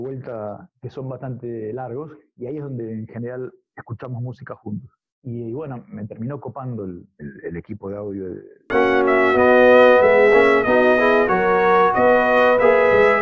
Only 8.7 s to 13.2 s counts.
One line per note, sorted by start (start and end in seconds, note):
8.70 9.35 A#3
8.70 9.34 C#4
8.70 10.00 F#4
8.70 9.02 F#5
9.06 9.37 E5
9.34 10.31 B3
9.34 9.99 B3
9.34 10.02 D#5
10.01 10.32 G#3
10.01 10.65 G#4
10.01 10.63 E5
10.32 10.64 A#3
10.32 10.65 C#4
10.63 11.28 B3
10.63 10.98 D#4
10.63 10.98 F#4
10.63 11.28 D#5
10.98 11.28 E4
10.98 11.28 G#4
11.28 11.93 F#3
11.28 12.57 F#4
11.28 11.92 A#4
11.28 11.92 C#5
11.94 12.59 B3
11.94 13.21 B4
11.94 12.58 D#5
12.59 12.92 A#3
12.59 13.21 G#4
12.59 13.21 E5
12.92 13.21 G#3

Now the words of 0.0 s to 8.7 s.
vuelta que son bastante largos y ahí es donde en general escuchamos música juntos. Y, bueno, me terminó copando el, equipo de audio de,